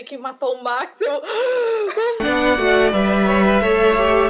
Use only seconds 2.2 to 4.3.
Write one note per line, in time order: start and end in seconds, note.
2.20 2.57 B3
2.20 2.56 D4
2.20 3.26 D5
2.20 2.90 F#5
2.57 2.92 A3
2.57 2.91 F#4
2.91 3.61 G3
2.91 3.61 B4
2.91 4.29 E5
3.26 3.44 C#5
3.46 3.62 B4
3.61 4.29 A3
3.61 3.96 A4
3.61 4.29 C#5
3.97 4.29 G4